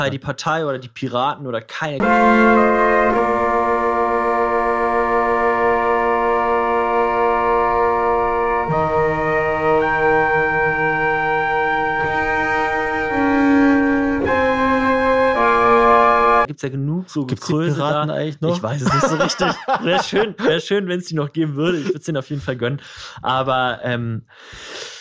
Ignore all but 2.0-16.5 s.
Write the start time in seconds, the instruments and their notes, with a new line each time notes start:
2.00 double bass A3, trombone F4, flute C5, trumpet F5
2.56 trumpet D#5
3.13 double bass A#3, flute A#4, trumpet D5
8.68 double bass D#3, trombone D#4, trumpet D#5
9.80 trumpet G5
12.03 double bass D#4
13.10 double bass C#4
14.24 double bass C4, flute C5, trumpet G#5
15.34 double bass A#3, trombone F4, flute D5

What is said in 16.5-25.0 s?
Gibt's ja genug so Gibt's die Piraten da. eigentlich noch? Ich weiß es nicht so richtig. Wäre schön, wäre schön, wenn es die noch geben würde. Ich würde es denen auf jeden Fall gönnen. Aber ähm,